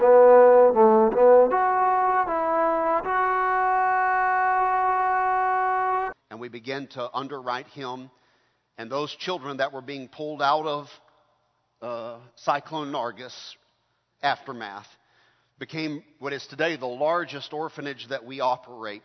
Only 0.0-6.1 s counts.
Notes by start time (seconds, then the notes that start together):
0.00 B3
0.73 A3
1.12 B3
1.50 F#4
2.27 E4
3.04 F#4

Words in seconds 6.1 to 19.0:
and we began to underwrite him. And those children that were being pulled out of uh, Cyclone Nargis aftermath became what is today the largest orphanage that we operate